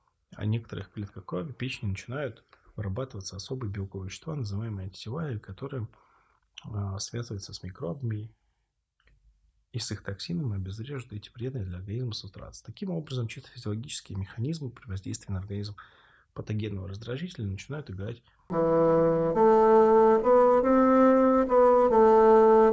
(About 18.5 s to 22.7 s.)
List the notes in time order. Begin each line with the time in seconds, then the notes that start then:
18.50 E3
19.34 A3
20.22 B3
20.62 C4
21.48 B3
21.89 A3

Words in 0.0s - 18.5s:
а некоторых клетках крови печени начинают вырабатываться особые белковые вещества, называемые антитела, которые а, связываются с микробами и с их токсинами обезвреживают эти вредные для организма субстанции. Таким образом, чисто физиологические механизмы при воздействии на организм патогенного раздражителя начинают играть